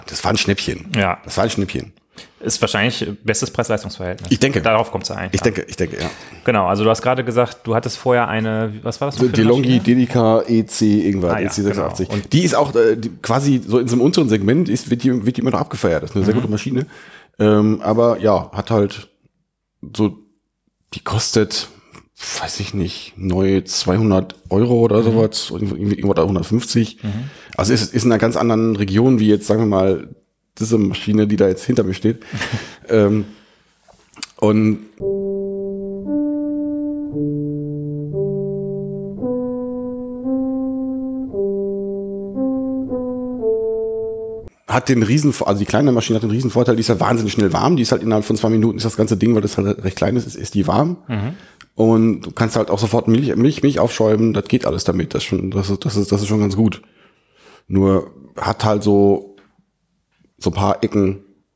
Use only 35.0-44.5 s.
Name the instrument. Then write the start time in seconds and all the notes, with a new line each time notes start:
tuba
35.00 G3
36.05 D4
37.11 D3
38.11 G3
39.20 B3
40.23 C4
41.32 G3
42.34 C4
42.89 B3
43.39 A3